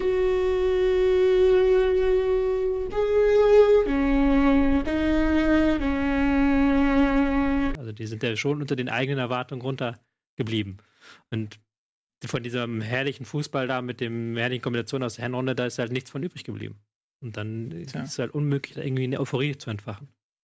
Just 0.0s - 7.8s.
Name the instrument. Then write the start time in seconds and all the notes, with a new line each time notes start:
viola
0.00 F#4
2.91 G#4
3.86 C#4
4.86 D#4
5.79 C#4